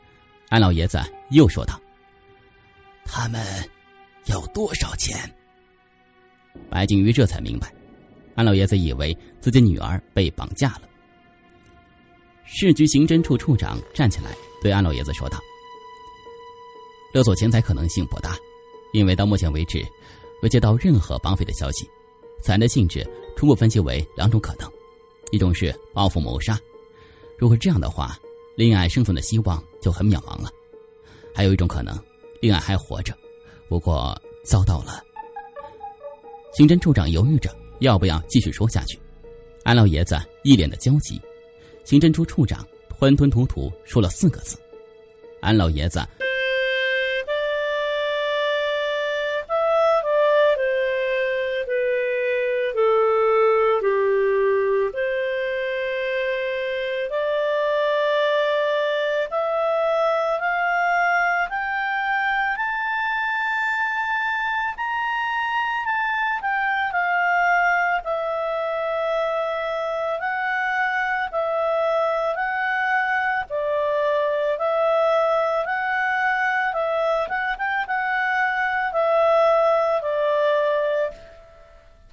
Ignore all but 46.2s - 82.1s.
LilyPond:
\new Staff \with { instrumentName = "clarinet" } { \time 4/4 \tempo 4 = 55 c''4 d''2 e''8 d''8 | c''4 b'4 a'4 g'4 | c''2 d''2 | e''4 f''4 g''4 a''4~ |
a''4 ais''4 a''8 g''8 f''4 | e''2 fis''4 e''4 | fis''4 d''4 e''4 fis''4 | e''8 fis''16 g''16 fis''4 e''4 d''4 | }